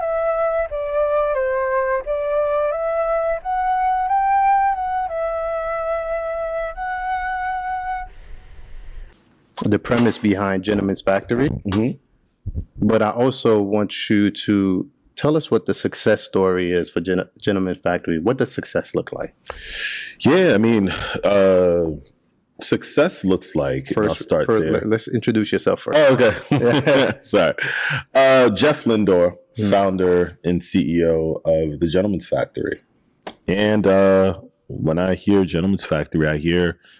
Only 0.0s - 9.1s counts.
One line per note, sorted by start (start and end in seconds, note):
0.00 0.67 E5
0.70 1.34 D5
1.34 2.02 C5
2.05 2.71 D5
2.71 3.39 E5
3.42 4.08 F#5
4.08 4.74 G5
4.74 5.08 F#5
5.08 6.74 E5
6.74 8.09 F#5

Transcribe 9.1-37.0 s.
the premise behind Gentleman's Factory, Mhm. but I also want you to tell us what the success story is for Gen- Gentleman's Factory. What does success look like? Yeah, I mean, uh, success looks like. and I'll start first, there. let- let's introduce yourself first. Oh, okay. Sorry. Uh, Jeff Lindor, Hmm. founder and CEO of the Gentleman's Factory. And uh, when I hear Gentleman's Factory, I hear